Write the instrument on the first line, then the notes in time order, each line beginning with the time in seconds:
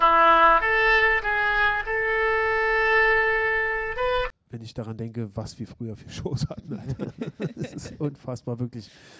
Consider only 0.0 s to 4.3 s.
oboe
0.00 E4
0.60 A4
1.22 G#4
1.86 A4
3.96 B4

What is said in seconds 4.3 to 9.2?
wenn ich daran denke, was wir früher für Shows hatten, Alter. das ist unfassbar, wirklich.